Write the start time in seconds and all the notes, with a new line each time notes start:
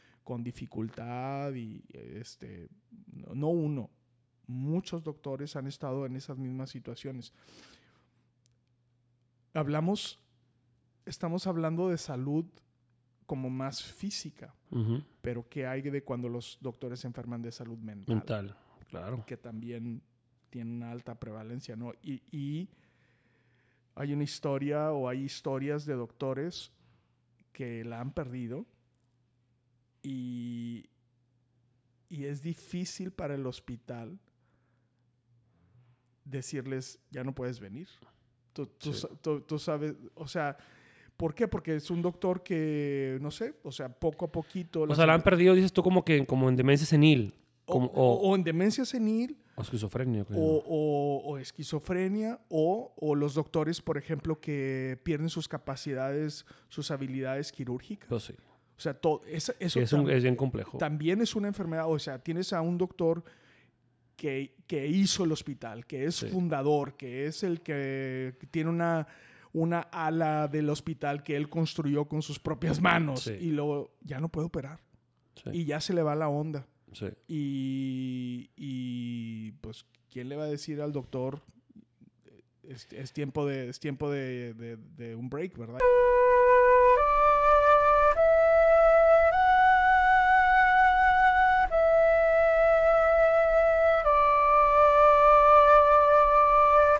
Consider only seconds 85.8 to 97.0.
85.80 B4
86.96 D5
88.15 E5
89.31 F#5
91.70 E5
94.04 D5